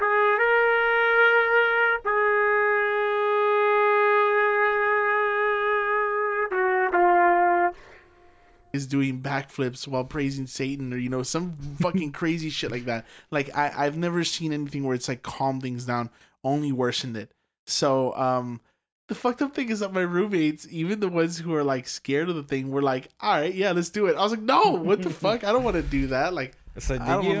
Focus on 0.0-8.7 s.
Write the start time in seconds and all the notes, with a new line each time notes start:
0.00 G#4
0.38 A#4
2.05 G#4
6.51 F#4
6.92 F4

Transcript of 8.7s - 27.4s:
is doing backflips while praising Satan or you know some fucking crazy shit like that. Like I I've never seen anything where it's like calm things down, only worsened it. So um the fucked up thing is that my roommates, even the ones who are like scared of the thing, were like, "All right, yeah, let's do it." I was like, "No, what the fuck? I don't want to do that." Like, So I did don't you?